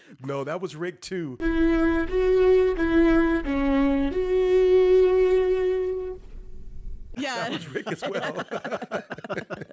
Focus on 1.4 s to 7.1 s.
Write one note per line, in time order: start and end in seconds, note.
1.40 2.07 E4
2.08 2.75 F#4
2.76 3.44 E4
3.44 4.11 C#4
4.11 6.13 F#4